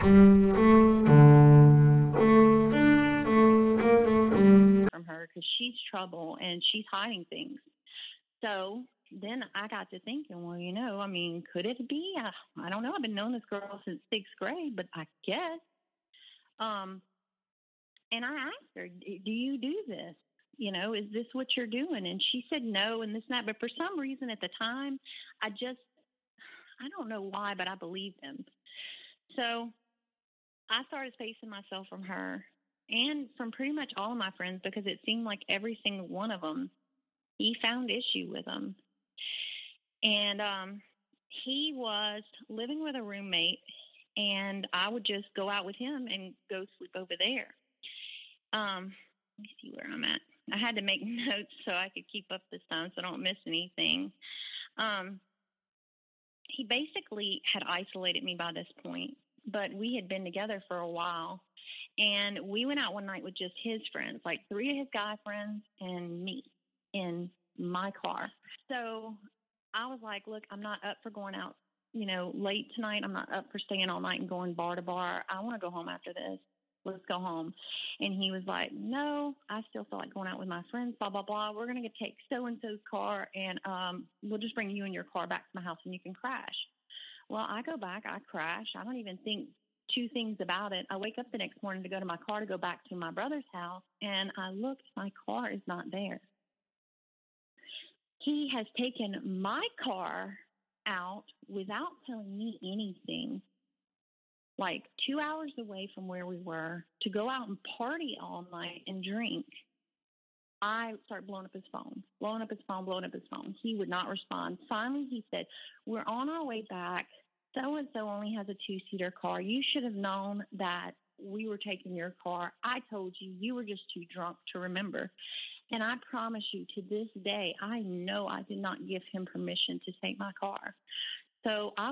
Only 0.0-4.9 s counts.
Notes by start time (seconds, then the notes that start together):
0.01 G3
0.56 A3
1.07 D3
2.19 A3
2.72 D4
3.25 A3
3.80 A#3
4.05 A3
4.34 G3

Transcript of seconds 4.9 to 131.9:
from her because she's trouble and she's hiding things. So then I got to thinking, well, you know, I mean, could it be? I, I don't know. I've been knowing this girl since sixth grade, but I guess. Um, and I asked her, do you do this? You know, is this what you're doing? And she said no and this and that. But for some reason at the time, I just, I don't know why, but I believed him. So I started spacing myself from her and from pretty much all of my friends because it seemed like every single one of them, he found issue with them. And um, he was living with a roommate, and I would just go out with him and go sleep over there. Um, let me see where I'm at. I had to make notes so I could keep up this time so I don't miss anything. Um, he basically had isolated me by this point, but we had been together for a while. And we went out one night with just his friends, like three of his guy friends and me in my car. So I was like, look, I'm not up for going out, you know, late tonight. I'm not up for staying all night and going bar to bar. I want to go home after this. Let's go home. And he was like, no, I still feel like going out with my friends, blah, blah, blah. We're going to take so and so's car and um, we'll just bring you and your car back to my house and you can crash. Well, I go back, I crash. I don't even think two things about it. I wake up the next morning to go to my car to go back to my brother's house and I look, my car is not there he has taken my car out without telling me anything, like two hours away from where we were, to go out and party all night and drink. I start blowing up his phone, blowing up his phone, blowing up his phone. He would not respond. Finally, he said, We're on our way back. So and so only has a two seater car. You should have known that we were taking your car. I told you you were just too drunk to remember. And I promise you, to this day, I know I did not give him permission to take my car. So I